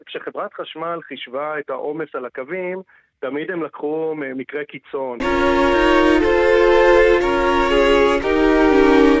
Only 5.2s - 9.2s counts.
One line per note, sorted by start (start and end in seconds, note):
5.20 5.72 C#4
5.20 8.21 F4
5.20 6.19 A#4
5.20 6.20 C#5
5.72 6.22 D#4
6.19 7.22 F4
6.19 7.19 A4
6.19 7.20 C5
7.20 8.22 C#4
7.20 7.70 A#4
7.20 8.20 C#5
7.70 8.20 G#4
8.22 9.20 D#4
8.22 8.70 D#4
8.22 9.20 G4
8.22 9.20 A#4
8.70 9.20 C#4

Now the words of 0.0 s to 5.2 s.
כשחברת חשמל חישבה את העומס על הקווים, תמיד הם לקחו מקרה קיצון,